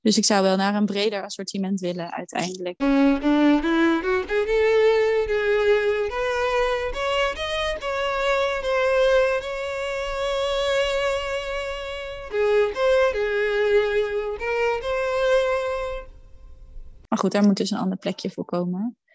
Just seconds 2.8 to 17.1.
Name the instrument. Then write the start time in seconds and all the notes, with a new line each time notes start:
violin
2.80 C#4
3.21 D4
3.63 E4
4.02 F#4
4.28 G#4
4.46 A4
5.27 G#4
6.09 B4
6.93 C#5
7.35 D#5
7.81 C#5
8.62 C5
9.40 C#5
12.31 G#4
12.74 C5
13.13 G#4
14.39 A#4
14.81 C5